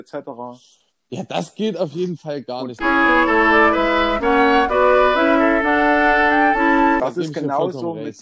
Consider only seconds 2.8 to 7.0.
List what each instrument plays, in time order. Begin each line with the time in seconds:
2.80 bassoon C#4, clarinet E4, oboe G#4, flute C#5
3.05 bassoon B3
3.26 bassoon A3, oboe A4
3.51 flute D5
3.72 bassoon G#3, oboe B4, flute E5
4.19 bassoon A#3, clarinet C#4, oboe C#5, flute F#5
4.68 bassoon B3, clarinet F#4, oboe B4, flute D5
5.14 bassoon C#4, clarinet E4, flute E5
5.39 oboe A4
5.62 clarinet D4, bassoon D4, flute F#5
6.30 flute G5
6.53 bassoon C#4, clarinet E4, flute A5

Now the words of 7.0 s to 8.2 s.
das Da ist genauso mit recht.